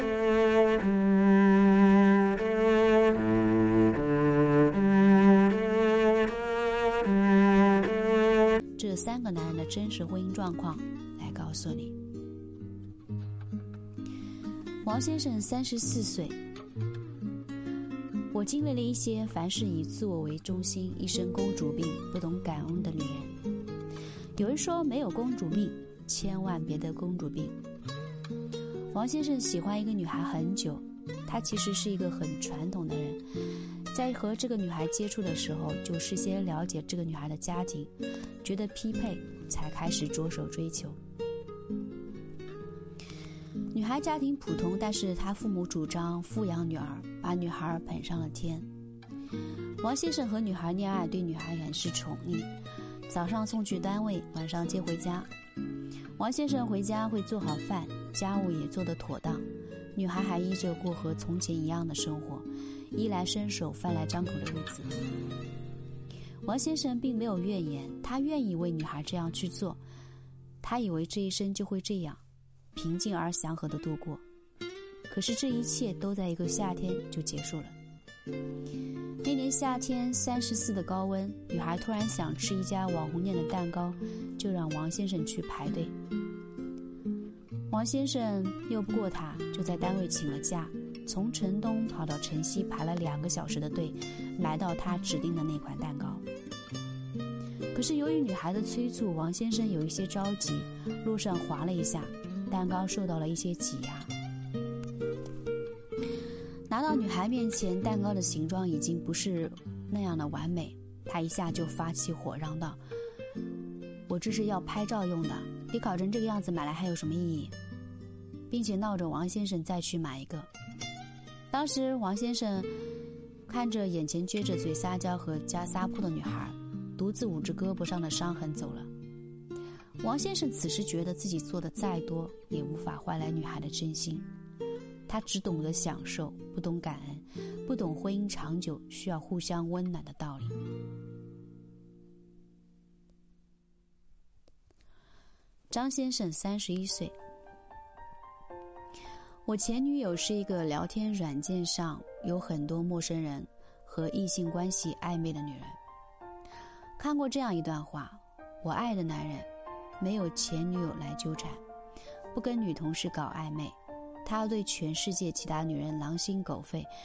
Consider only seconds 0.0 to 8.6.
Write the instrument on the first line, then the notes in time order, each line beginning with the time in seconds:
cello
0.00 A3
0.81 G3
2.38 A3
3.15 A2
3.96 D3
4.72 G3
5.50 A3
6.28 A#3
7.04 G3
7.86 A3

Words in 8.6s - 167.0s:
这三个男人的真实婚姻状况，来告诉你。王先生三十四岁，我经历了一些凡事以自我为中心、一身公主病、不懂感恩的女人。有人说没有公主命，千万别得公主病。王先生喜欢一个女孩很久，他其实是一个很传统的人。在和这个女孩接触的时候，就事先了解这个女孩的家庭，觉得匹配，才开始着手追求。女孩家庭普通，但是她父母主张富养女儿，把女孩捧上了天。王先生和女孩恋爱，对女孩很是宠溺，早上送去单位，晚上接回家。王先生回家会做好饭，家务也做得妥当，女孩还依旧过和从前一样的生活。衣来伸手、饭来张口的日子，王先生并没有怨言，他愿意为女孩这样去做。他以为这一生就会这样平静而祥和的度过，可是这一切都在一个夏天就结束了。那年夏天三十四的高温，女孩突然想吃一家网红店的蛋糕，就让王先生去排队。王先生拗不过她，就在单位请了假。从城东跑到城西排了两个小时的队，买到他指定的那款蛋糕。可是由于女孩的催促，王先生有一些着急，路上滑了一下，蛋糕受到了一些挤压。拿到女孩面前，蛋糕的形状已经不是那样的完美，他一下就发起火，嚷道：“我这是要拍照用的，你烤成这个样子买来还有什么意义？”并且闹着王先生再去买一个。当时，王先生看着眼前撅着嘴撒娇和加撒泼的女孩，独自捂着胳膊上的伤痕走了。王先生此时觉得自己做的再多，也无法换来女孩的真心。他只懂得享受，不懂感恩，不懂婚姻长久需要互相温暖的道理。张先生三十一岁。我前女友是一个聊天软件上有很多陌生人和异性关系暧昧的女人。看过这样一段话：我爱的男人没有前女友来纠缠，不跟女同事搞暧昧，他要对全世界其他女人狼心狗肺，